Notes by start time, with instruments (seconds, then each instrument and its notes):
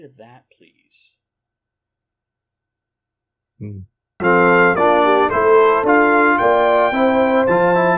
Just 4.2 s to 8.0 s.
4.20 tuba F3, trombone C4, horn A4, trumpet F5
4.74 tuba A#3, trombone D4, horn F4, trumpet D5
5.04 horn G4
5.28 tuba A3, trombone E4, horn A4, trumpet C5
5.83 tuba D4, trombone F4, trumpet F5
6.38 tuba A#3, horn D5, trumpet G5
6.91 tuba C4, trombone E4, horn C5
7.46 tuba F3, trombone F4, trumpet A5
7.74 trombone E4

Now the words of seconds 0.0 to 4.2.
of that, please? Hmm.